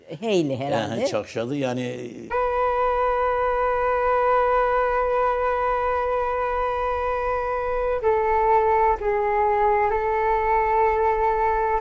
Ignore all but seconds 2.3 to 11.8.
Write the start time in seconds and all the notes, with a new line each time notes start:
2.30 B4
8.01 A4
9.00 G#4
9.90 A4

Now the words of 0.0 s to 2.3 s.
Heyli herhalde. Yani çakşadı yani e,